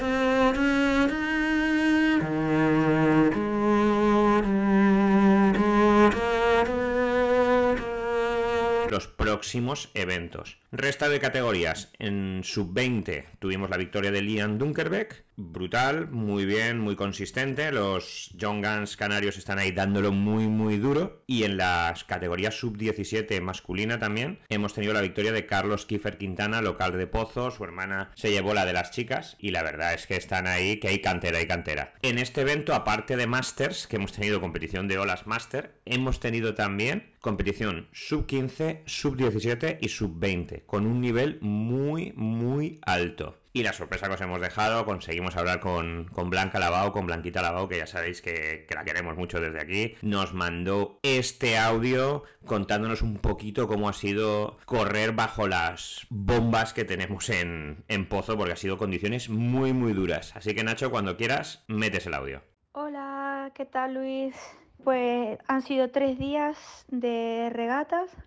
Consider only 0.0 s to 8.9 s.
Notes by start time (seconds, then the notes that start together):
0.00 C4
0.55 C#4
1.09 D#4
2.20 D#3
3.34 G#3
4.43 G3
5.56 G#3
6.13 A#3
6.66 B3
7.78 A#3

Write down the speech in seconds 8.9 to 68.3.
los próximos eventos. Resta de categorías. En sub-20 tuvimos la victoria de Liam Dunkerbeck. Brutal, muy bien, muy consistente. Los John Guns canarios están ahí dándolo muy, muy duro. Y en las categorías sub-17 masculina también hemos tenido la victoria de Carlos Kiefer Quintana, local de Pozo. Su hermana se llevó la de las chicas. Y la verdad es que están ahí, que hay cantera y cantera. En este evento, aparte de Masters, que hemos tenido competición de olas Master, hemos tenido también competición sub-15, sub-17 y sub-20 con un nivel muy, muy alto. Y la sorpresa que os hemos dejado, conseguimos hablar con, Blanca Lavao, con Blanquita Lavao, que ya sabéis que, la queremos mucho desde aquí. Nos mandó este audio contándonos un poquito cómo ha sido correr bajo las bombas que tenemos en, en Pozo, porque ha sido condiciones muy, muy duras. Así que Nacho, cuando quieras, metes el audio. Hola, ¿qué tal Luis? Pues han sido tres días de regatas.